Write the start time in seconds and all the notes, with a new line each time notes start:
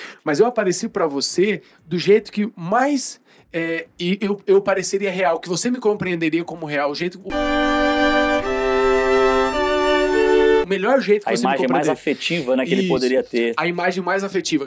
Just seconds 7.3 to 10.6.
7.30 B3 D4 D5 G5
8.41 C4 G4 E5 A5
9.52 D4 F#4 D5
10.12 A4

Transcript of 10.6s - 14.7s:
melhor jeito que A você me imagem mais afetiva né, que ele Isso. poderia ter. a imagem mais afetiva.